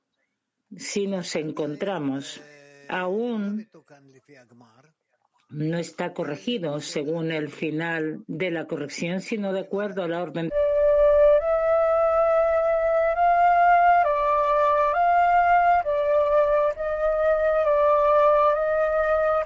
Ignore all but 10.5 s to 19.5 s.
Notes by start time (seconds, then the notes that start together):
10.50 D5
11.39 E5
13.15 F5
14.04 D5
14.93 F5
15.83 D5
16.75 D#5
17.65 D5
18.54 D#5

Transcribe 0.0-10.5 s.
si nos encontramos aún no está corregido según el final de la corrección, sino de acuerdo a la orden